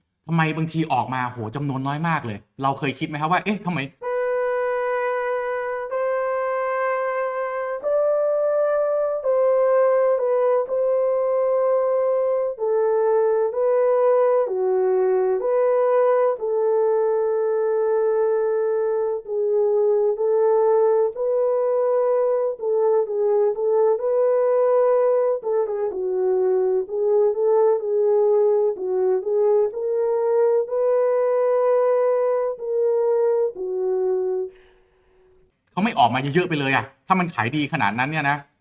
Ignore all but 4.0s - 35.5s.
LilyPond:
\new Staff \with { instrumentName = "horn" } { \time 4/4 \tempo 4 = 63 b'2 c''2 | d''4. c''4 b'8 c''4~ | c''4 a'4 b'4 fis'4 | b'4 a'2. |
gis'4 a'4 b'4. a'8 | gis'8 a'8 b'4. a'16 gis'16 fis'4 | gis'8 a'8 gis'4 fis'8 gis'8 ais'4 | b'2 ais'4 fis'4 | }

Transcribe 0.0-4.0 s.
ทำไมบางทีออกมาโหจำนวนน้อยมากเลย เราเคยคิดไหมครับว่าเอ๊ะทำไม